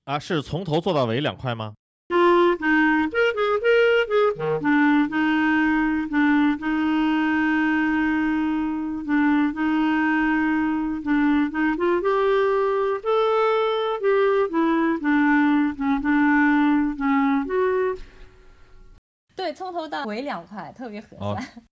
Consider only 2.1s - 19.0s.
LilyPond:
\new Staff \with { instrumentName = "clarinet" } { \time 4/4 \tempo 4 = 121 f'4 dis'4 ais'8 gis'8 ais'4 | gis'8 dis8 d'4 dis'2 | d'4 dis'2.~ | dis'2 d'4 dis'4~ |
dis'2 d'4 dis'8 f'8 | g'2 a'2 | g'4 e'4 d'4. cis'8 | d'2 cis'4 fis'4 | }